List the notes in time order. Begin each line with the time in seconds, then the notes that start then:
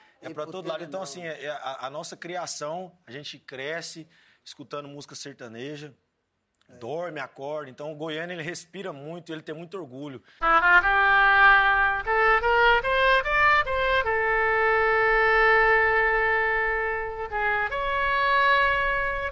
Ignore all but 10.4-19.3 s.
10.41 E4
10.61 F4
10.82 G4
12.05 A4
12.41 A#4
12.83 C5
13.24 D5
13.65 C5
14.04 A4
17.30 G#4
17.70 C#5